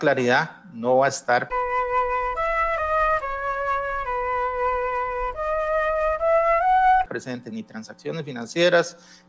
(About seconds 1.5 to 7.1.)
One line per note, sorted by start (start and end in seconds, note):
1.50 2.35 B4
2.35 2.77 E5
2.77 3.19 D#5
3.20 4.05 C#5
4.05 5.33 B4
5.33 6.18 D#5
6.19 6.60 E5
6.60 7.02 F#5